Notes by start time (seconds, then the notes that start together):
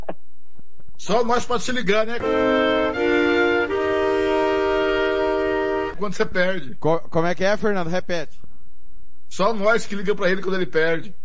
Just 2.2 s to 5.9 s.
2.20 C4 D#4 A4 C5
2.92 D4 F4 A#4 F5
3.67 D#4 G4 A#4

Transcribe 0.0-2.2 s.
Só nós pode se ligar, né?